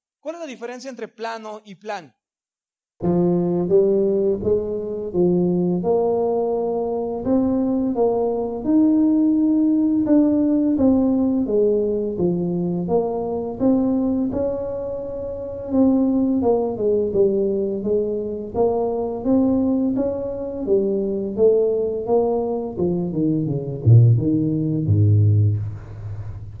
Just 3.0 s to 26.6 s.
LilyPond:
\new Staff \with { instrumentName = "tuba" } { \time 4/4 \tempo 4 = 85 f4 g4 gis4 f4 | ais2 c'4 ais4 | dis'2 d'4 c'4 | gis4 f4 ais4 c'4 |
cis'2 c'4 ais8 gis8 | g4 gis4 ais4 c'4 | cis'4 g4 a4 ais4 | f8 dis8 cis8 ais,8 dis4 gis,4 | }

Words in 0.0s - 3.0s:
¿cuál es la diferencia entre plano y plan?